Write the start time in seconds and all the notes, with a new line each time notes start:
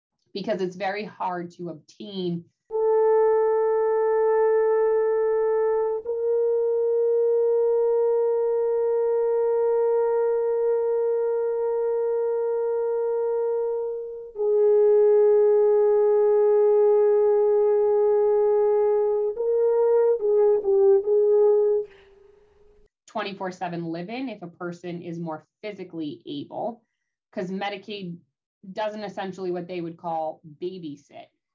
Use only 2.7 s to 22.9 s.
2.70 A4
6.05 A#4
14.35 G#4
19.36 A#4
20.19 G#4
20.63 G4
21.03 G#4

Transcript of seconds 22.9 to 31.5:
24 7 live in if a person is more physically able, because Medicaid doesn't essentially what they would call babysit.